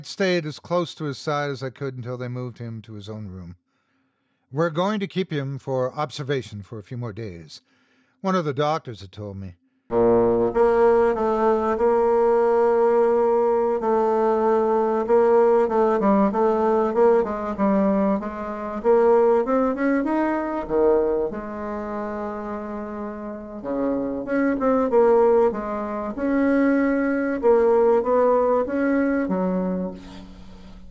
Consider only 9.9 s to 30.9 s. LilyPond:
\new Staff \with { instrumentName = "bassoon" } { \time 4/4 \tempo 4 = 96 ais,4 ais4 a4 ais4~ | ais2~ ais16 a4.~ a16~ | a16 ais4 a8 g8 a4 ais8 gis16~ | gis16 g4 gis4 ais4 c'8 cis'16~ |
cis'16 dis'4 dis4 gis4.~ gis16~ | gis2 cis4 cis'8 c'8 | ais4 gis4 cis'2 | ais4 b4 cis'4 fis4 | }